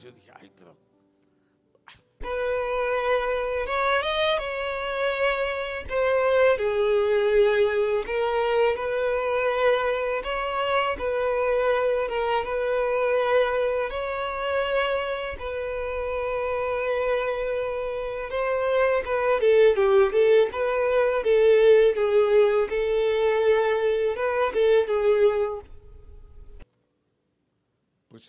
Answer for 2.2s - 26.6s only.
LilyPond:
\new Staff \with { instrumentName = "violin" } { \time 4/4 \tempo 4 = 82 b'2 cis''8 dis''8 cis''4~ | cis''4 c''4 gis'2 | ais'4 b'2 cis''4 | b'4. ais'8 b'2 |
cis''2 b'2~ | b'2 c''4 b'8 a'8 | g'8 a'8 b'4 a'4 gis'4 | a'2 b'8 a'8 gis'4 | }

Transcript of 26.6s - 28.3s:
pues